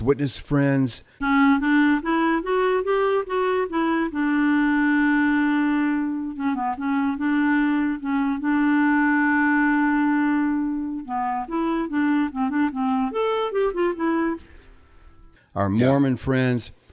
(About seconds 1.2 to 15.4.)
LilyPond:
\new Staff \with { instrumentName = "clarinet" } { \time 4/4 \tempo 4 = 146 cis'4 d'4 e'4 fis'4 | g'4 fis'4 e'4 d'4~ | d'1~ | d'8 cis'8 b8 cis'4 d'4.~ |
d'8 cis'4 d'2~ d'8~ | d'1 | b4 e'4 d'4 c'8 d'8 | c'4 a'4 g'8 f'8 e'4 | }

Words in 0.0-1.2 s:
Witness friends,